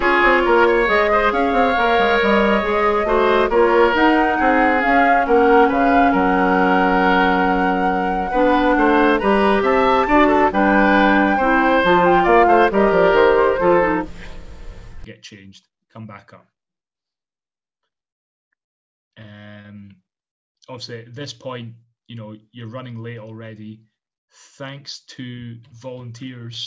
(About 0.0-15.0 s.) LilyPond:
<<
  \new Staff \with { instrumentName = "flute" } { \time 4/4 \tempo 4 = 137 cis''2 dis''4 f''4~ | f''4 dis''2. | cis''4 fis''2 f''4 | fis''4 f''4 fis''2~ |
fis''1~ | fis''4 ais''4 a''2 | g''2. a''8 g''8 | f''4 dis''8 d''8 c''2 | }
  \new Staff \with { instrumentName = "oboe" } { \time 4/4 gis'4 ais'8 cis''4 c''8 cis''4~ | cis''2. c''4 | ais'2 gis'2 | ais'4 b'4 ais'2~ |
ais'2. b'4 | c''4 b'4 e''4 d''8 a'8 | b'2 c''2 | d''8 c''8 ais'2 a'4 | }
  \new Staff \with { instrumentName = "clarinet" } { \time 4/4 f'2 gis'2 | ais'2 gis'4 fis'4 | f'4 dis'2 cis'4~ | cis'1~ |
cis'2. d'4~ | d'4 g'2 fis'4 | d'2 e'4 f'4~ | f'4 g'2 f'8 dis'8 | }
  \new Staff \with { instrumentName = "bassoon" } { \time 4/4 cis'8 c'8 ais4 gis4 cis'8 c'8 | ais8 gis8 g4 gis4 a4 | ais4 dis'4 c'4 cis'4 | ais4 cis4 fis2~ |
fis2. b4 | a4 g4 c'4 d'4 | g2 c'4 f4 | ais8 a8 g8 f8 dis4 f4 | }
>>